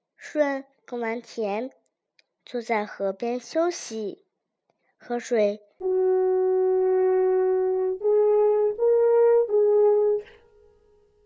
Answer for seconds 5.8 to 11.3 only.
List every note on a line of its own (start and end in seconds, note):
5.80 8.00 F#4
8.00 8.74 G#4
8.78 9.48 A#4
9.48 10.22 G#4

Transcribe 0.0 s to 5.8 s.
舜耕完田，坐在河边休息，河水